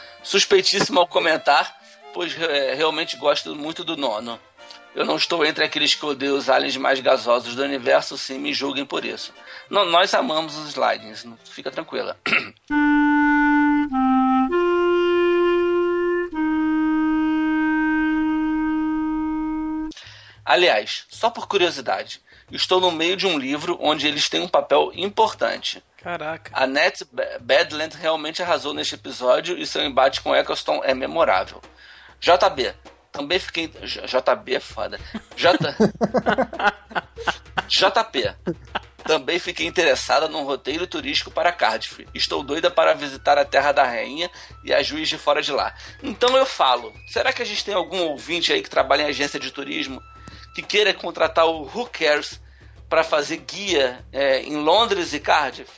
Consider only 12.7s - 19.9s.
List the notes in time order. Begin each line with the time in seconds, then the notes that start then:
12.70 D4
13.89 C4
14.48 F4
16.32 D#4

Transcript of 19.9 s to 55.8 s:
Aliás, só por curiosidade, estou no meio de um livro onde eles têm um papel importante. Caraca. A Net Badland realmente arrasou neste episódio e seu embate com Eccleston é memorável. JB, também fiquei. JB é foda. J... JP. Também fiquei interessada num roteiro turístico para Cardiff. Estou doida para visitar a Terra da Rainha e a Juiz de fora de lá. Então eu falo, será que a gente tem algum ouvinte aí que trabalha em agência de turismo que queira contratar o Who Cares para fazer guia é, em Londres e Cardiff?